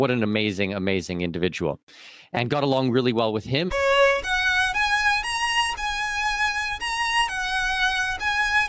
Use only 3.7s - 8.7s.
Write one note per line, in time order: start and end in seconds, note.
3.71 4.22 C#5
4.23 4.74 F#5
4.74 5.23 G#5
5.23 5.74 A#5
5.77 6.79 G#5
6.79 7.28 A#5
7.28 8.18 F#5
8.20 8.68 G#5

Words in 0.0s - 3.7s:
what an amazing, amazing individual, and got along really well with him.